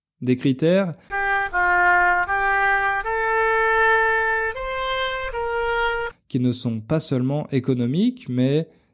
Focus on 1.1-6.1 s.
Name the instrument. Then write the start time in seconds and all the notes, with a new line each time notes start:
oboe
1.10 G4
1.52 F4
2.26 G4
3.04 A4
4.54 C5
5.32 A#4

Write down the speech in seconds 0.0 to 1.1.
Des critères